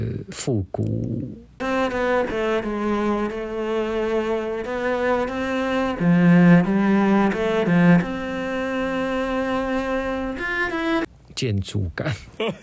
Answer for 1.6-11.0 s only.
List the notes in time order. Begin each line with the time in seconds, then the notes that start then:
1.60 C4
1.91 B3
2.30 A3
2.63 G#3
3.30 A3
4.65 B3
5.28 C4
5.99 F3
6.64 G3
7.32 A3
7.66 F3
8.01 C4
10.38 F4
10.70 E4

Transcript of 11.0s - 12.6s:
建筑感